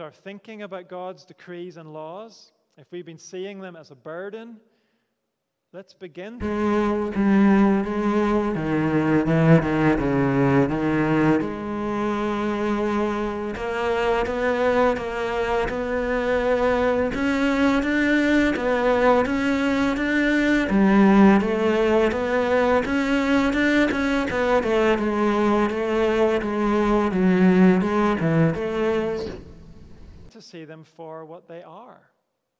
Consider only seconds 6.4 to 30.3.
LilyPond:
\new Staff \with { instrumentName = "cello" } { \time 4/4 \tempo 4 = 84 gis4 g4 gis4 dis4 | e8 dis8 cis4 dis4 gis4~ | gis2 ais4 b4 | ais4 b2 cis'4 |
d'4 b4 cis'4 d'4 | g4 a4 b4 cis'4 | d'8 cis'8 b8 a8 gis4 a4 | gis4 fis4 gis8 e8 a4 | }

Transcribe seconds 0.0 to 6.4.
our thinking about God's decrees and laws, if we've been seeing them as a burden, let's begin